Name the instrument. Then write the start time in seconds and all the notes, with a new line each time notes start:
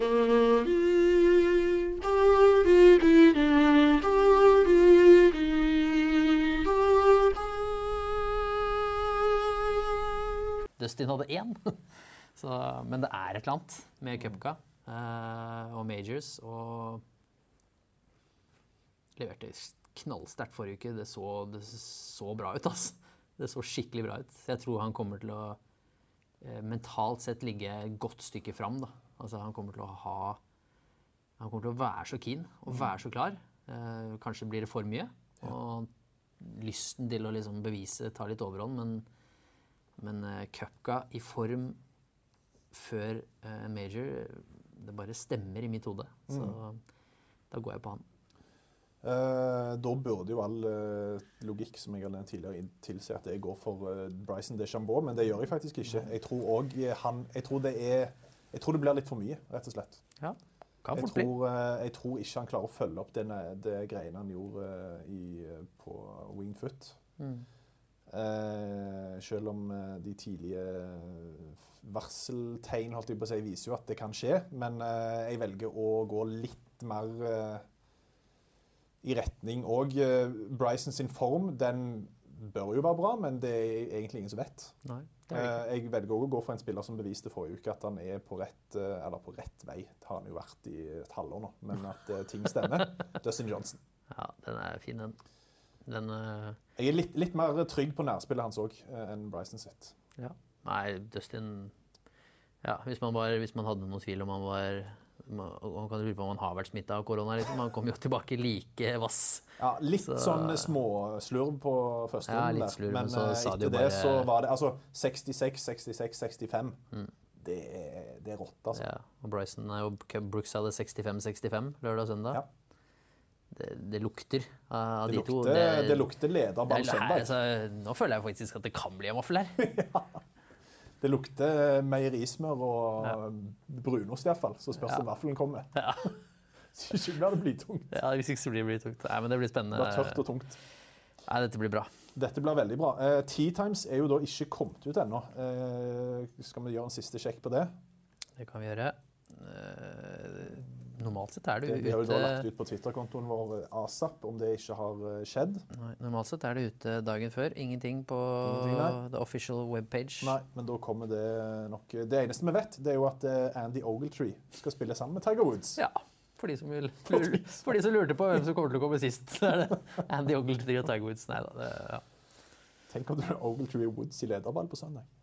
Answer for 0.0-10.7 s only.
viola
0.00 A#3
0.65 F4
2.02 G4
2.64 F4
3.02 E4
3.34 D4
4.02 G4
4.65 F4
5.32 D#4
6.65 G4
7.35 G#4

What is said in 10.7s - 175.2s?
Dustin hadde én. Så, men det er et eller annet med Cupca eh, og majors. Og leverte knallsterkt forrige uke. Det så, det så bra ut, altså. Det så skikkelig bra ut. Så jeg tror han kommer til å eh, mentalt sett ligge et godt stykke fram. Da. Altså, han kommer til å ha Han kommer til å være så keen og være så klar. Eh, kanskje blir det for mye. Og lysten til å liksom bevise tar litt overhånd, men, men eh, Cupka i form før eh, major Det bare stemmer i mitt hode. Så da går jeg på han. Eh, da burde jo all eh, logikk som jeg har tidligere, tilsi at jeg går for eh, Bryson DeChambeau, men det gjør jeg faktisk ikke. Jeg tror, også han, jeg tror, det, er, jeg tror det blir litt for mye, rett og slett. Ja, kan Jeg tror, jeg tror ikke han klarer å følge opp det, det greiene han gjorde i, på Winged Foot. Mm. Eh, selv om de tidlige varseltegn holdt jeg på å si, viser jo at det kan skje. Men eh, jeg velger å gå litt mer eh, i retning Og eh, Bryson sin form, den bør jo være bra, men det er egentlig ingen som vet. Nei, Eh, jeg velger også å gå for en spiller som beviste forrige uke at han er på rett, eh, eller på rett vei. Det har han jo vært i et halvår nå, men at ting stemmer. Dustin Johnson. Ja, den er fin, den. Den Jeg er litt, litt mer trygg på nærspillet hans òg enn Bryson sitt. Ja. Nei, Dustin Ja, hvis man, var, hvis man hadde noen tvil om han var man, man kan lure på om han har vært smitta av korona. Liksom. Han kom jo tilbake like vass. Ja, litt Så- sånn småslurv på første Ja, runden litt slurv, men men så eh, de etter det bare- så var det altså 66, 66, 65. Mm. Det, er, det er rått, altså. Ja, og Bryson er jo Brooks hadde 65-65 lørdag og søndag. Ja. Det, det lukter av Det de to. lukter, det lukter leder det er- søndag. altså, nå føler jeg faktisk at det kan bli en vaffel her. Det lukter meierismør og brunost iallfall. Så spørs det Ja. om vaffelen kommer. Ja. Så ikke blir det blytungt. Ja, Hvis ikke så blir det blir tungt. Nei, men det blir Det blir tørt og tungt. Nei, dette blir bra. Dette blir veldig bra. Eh, Tea Times er jo da ikke kommet ut ennå. Eh, skal vi gjøre en siste sjekk på det? Det kan vi gjøre. Eh, normalt sett er det Det, jo vi har jo da ute lagt ut på Twitter-kontoen vår ASAP om det ikke har eh, skjedd. Nei, Normalt sett er det ute dagen før. Ingenting på Ingenting, the official webpage. Nei, men da kommer det nok Det eneste vi vet, det er jo at eh, Andy Ogletree skal spille sammen med Tiger Woods. Ja, for de, som vil, for de som lurte på hvem som kommer til å komme sist. Så er det Andy Ogletree og Tiger Woods. Nei da. Det, ja. Tenk om du har Ogletree og Woods i lederball på søndag.